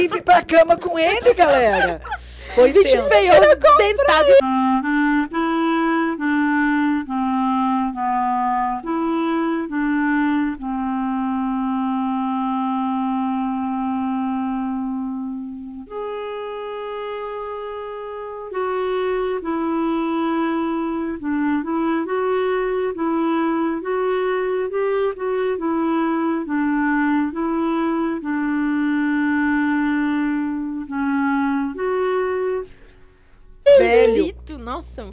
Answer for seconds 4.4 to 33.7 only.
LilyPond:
\new Staff \with { instrumentName = "clarinet" } { \time 4/4 \tempo 4 = 68 c'8 d'8 e'4 d'4 c'4 | b4 e'4 d'4 c'4~ | c'1~ | c'4 gis'2. |
fis'4 e'2 d'8 e'8 | fis'4 e'4 fis'4 g'8 fis'8 | e'4 d'4 e'4 d'4~ | d'2 cis'4 fis'4 | }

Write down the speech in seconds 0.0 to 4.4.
ir vir pra cama com ele, galera. Foi Bicho tenso. feio, dentado,